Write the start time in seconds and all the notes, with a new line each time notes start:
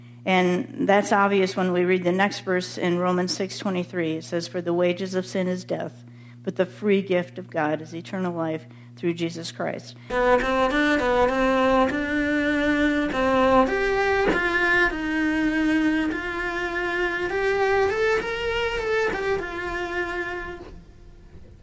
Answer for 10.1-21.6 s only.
10.10 B3
10.41 C4
10.71 D4
10.99 B3
11.29 C4
11.90 D4
13.12 C4
13.67 G4
14.33 F4
14.90 D#4
16.11 F4
17.30 G4
17.90 A4
18.20 A#4
18.79 A4
19.13 G4
19.39 F4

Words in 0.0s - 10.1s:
And that's obvious when we read the next verse in Romans 6:23. It says for the wages of sin is death, but the free gift of God is eternal life through Jesus Christ.